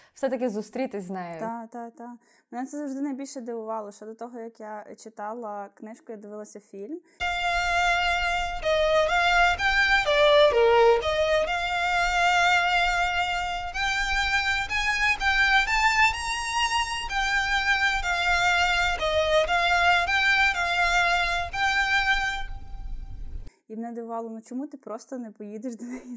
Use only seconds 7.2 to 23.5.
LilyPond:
\new Staff \with { instrumentName = "violin" } { \time 4/4 \tempo 4 = 126 f''2. dis''4 | f''4 g''4 d''4 ais'4 | dis''4 f''2.~ | f''4.~ f''16 g''2 gis''16~ |
gis''8. g''4 a''4 ais''4~ ais''16~ | ais''8. g''2 f''4~ f''16~ | f''8. dis''4 f''4~ f''16 g''4 | f''2 g''2 | }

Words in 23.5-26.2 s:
і мене дивувало, ну чому ти просто не поїдеш до неї